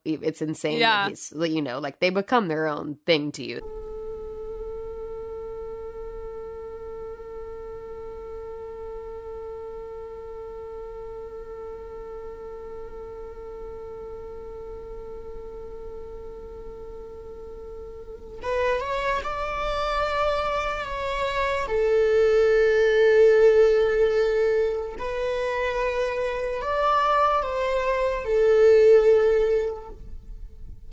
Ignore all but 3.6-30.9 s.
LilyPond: \new Staff \with { instrumentName = "viola" } { \time 4/4 \tempo 4 = 73 a'1~ | a'1~ | a'1~ | a'1~ |
a'2 b'8 cis''8 d''4~ | d''4 cis''4 a'2~ | a'2 b'2 | d''4 c''4 a'2 | }